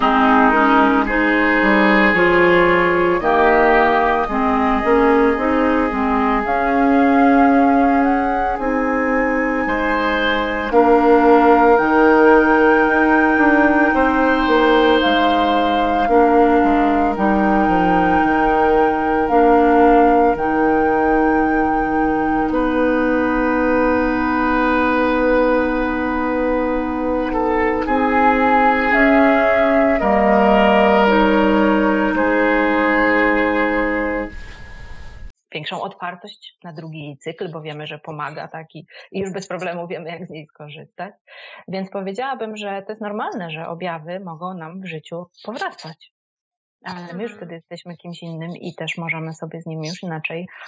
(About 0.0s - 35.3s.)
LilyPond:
<<
  \new Staff \with { instrumentName = "flute" } { \time 4/4 \tempo 4 = 56 gis'8 ais'8 c''4 cis''4 dis''4~ | dis''2 f''4. fis''8 | gis''2 f''4 g''4~ | g''2 f''2 |
g''2 f''4 g''4~ | g''4 fis''2.~ | fis''2 gis''4 e''4 | dis''4 cis''4 c''2 | }
  \new Staff \with { instrumentName = "oboe" } { \time 4/4 dis'4 gis'2 g'4 | gis'1~ | gis'4 c''4 ais'2~ | ais'4 c''2 ais'4~ |
ais'1~ | ais'4 b'2.~ | b'4. a'8 gis'2 | ais'2 gis'2 | }
  \new Staff \with { instrumentName = "clarinet" } { \time 4/4 c'8 cis'8 dis'4 f'4 ais4 | c'8 cis'8 dis'8 c'8 cis'2 | dis'2 d'4 dis'4~ | dis'2. d'4 |
dis'2 d'4 dis'4~ | dis'1~ | dis'2. cis'4 | ais4 dis'2. | }
  \new Staff \with { instrumentName = "bassoon" } { \time 4/4 gis4. g8 f4 dis4 | gis8 ais8 c'8 gis8 cis'2 | c'4 gis4 ais4 dis4 | dis'8 d'8 c'8 ais8 gis4 ais8 gis8 |
g8 f8 dis4 ais4 dis4~ | dis4 b2.~ | b2 c'4 cis'4 | g2 gis2 | }
>>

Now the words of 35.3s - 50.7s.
większą otwartość na drugi cykl, bo wiemy, że pomaga, tak, i, i już bez problemu wiemy, jak z niej skorzystać. Więc powiedziałabym, że to jest normalne, że objawy mogą nam w życiu powracać. Ale my już wtedy jesteśmy kimś innym i też możemy sobie z nimi już inaczej